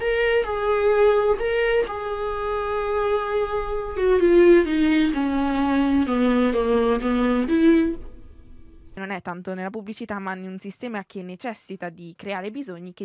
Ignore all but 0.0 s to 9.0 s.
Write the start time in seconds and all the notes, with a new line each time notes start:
0.00 A#4
0.43 G#4
1.39 A#4
1.87 G#4
3.96 F#4
4.19 F4
4.65 D#4
5.13 C#4
6.06 B3
6.53 A#3
7.01 B3
7.48 E4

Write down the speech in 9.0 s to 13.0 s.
non è tanto nella pubblicità ma in un sistema che necessita di creare bisogni che